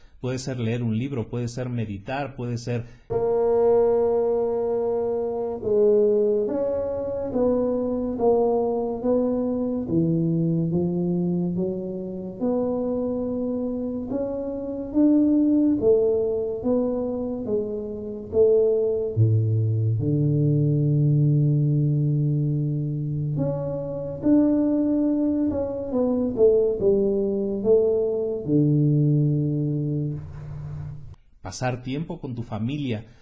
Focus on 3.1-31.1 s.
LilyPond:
\new Staff \with { instrumentName = "tuba" } { \time 4/4 \tempo 4 = 71 ais2. gis4 | cis'4 b4 ais4 b4 | e4 f4 fis4 b4~ | b4 cis'4 d'4 a4 |
b4 gis4 a4 a,4 | d1 | cis'4 d'4. cis'8 b8 a8 | g4 a4 d2 | }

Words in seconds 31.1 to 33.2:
pasar tiempo con tu familia,